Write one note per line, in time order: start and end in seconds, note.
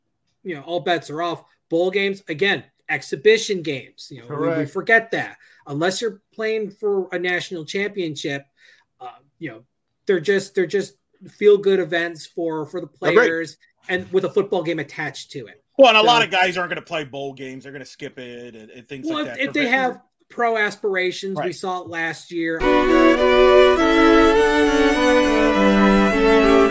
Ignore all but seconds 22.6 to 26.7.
22.60 23.78 B3
22.60 22.87 D4
22.60 23.17 F#4
22.60 22.87 B4
22.87 23.17 E4
22.87 23.17 C#5
23.17 23.76 F#4
23.17 23.78 B4
23.17 23.76 D5
23.76 24.36 C#4
23.76 24.35 E4
23.76 24.95 A4
23.76 24.35 E5
24.35 26.11 D4
24.35 24.66 D4
24.35 25.52 F#5
24.66 24.94 C#4
24.94 25.24 B3
24.94 26.12 B4
25.25 25.54 A3
25.54 26.10 G3
25.54 26.71 E5
26.10 26.69 A3
26.10 26.70 C#4
26.10 26.42 A4
26.42 26.71 G4